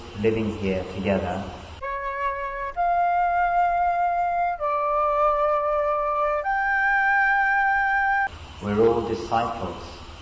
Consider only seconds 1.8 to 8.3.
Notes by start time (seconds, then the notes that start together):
1.81 C#5
2.75 F5
4.59 D5
6.43 G5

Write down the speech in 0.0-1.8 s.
living here together.